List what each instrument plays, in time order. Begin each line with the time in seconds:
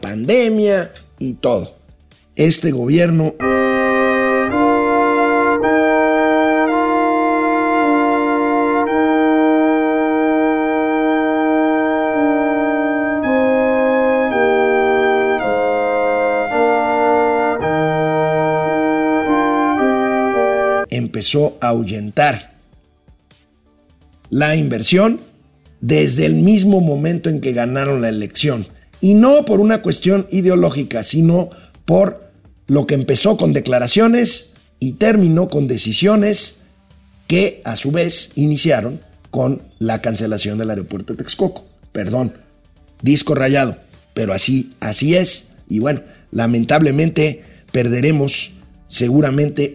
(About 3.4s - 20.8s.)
3.40 tuba C4, trombone G4, horn C5, trumpet D#5
4.50 tuba D4, trombone F4, horn A#4, trumpet F5
5.61 tuba D#4, trombone D#4, trumpet G5
6.67 trombone F4, trumpet F5
7.80 tuba D4
8.85 tuba D#4, trombone D#4, trumpet G5
12.12 tuba D4
13.22 tuba C4, horn C5, trumpet G#5
14.30 tuba A#3, horn G4, trumpet G5
15.39 tuba G#3, horn C5, trumpet F5
16.50 tuba A#3, trombone D4, horn A#4
17.60 tuba D#3, trombone D#4, trumpet G5
18.65 tuba D#4
19.25 tuba D4, trombone F4
19.75 tuba C4, trombone G4, horn D#5
20.32 tuba A#3, horn D5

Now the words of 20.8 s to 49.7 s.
empezó a ahuyentar la inversión desde el mismo momento en que ganaron la elección. Y no por una cuestión ideológica, sino por lo que empezó con declaraciones y terminó con decisiones que a su vez iniciaron con la cancelación del aeropuerto de Texcoco. Perdón, disco rayado, pero así, así es. Y bueno, lamentablemente perderemos seguramente